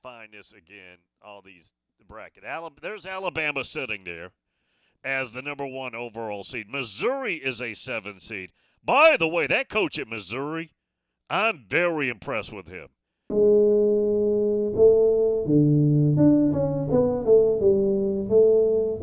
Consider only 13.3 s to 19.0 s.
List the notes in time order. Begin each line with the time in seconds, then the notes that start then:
13.30 G#3
14.75 A3
15.45 D3
16.16 D4
16.52 C#4
16.91 B3
17.24 A3
17.60 G3
18.29 A3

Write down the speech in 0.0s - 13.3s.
find this again. All these bracket. Alabama, there's Alabama sitting there as the number one overall seed. Missouri is a seven seed. By the way, that coach at Missouri, I'm very impressed with him.